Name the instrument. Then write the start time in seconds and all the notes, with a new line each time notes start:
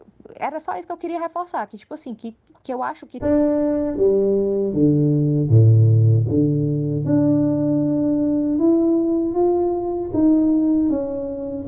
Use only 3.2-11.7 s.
tuba
3.21 D4
3.96 G3
4.73 D3
5.49 A2
6.28 D3
7.05 D4
8.58 E4
9.34 F4
10.13 D#4
10.89 C#4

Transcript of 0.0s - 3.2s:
era só isso que eu queria reforçar, que tipo assim, que, que eu acho que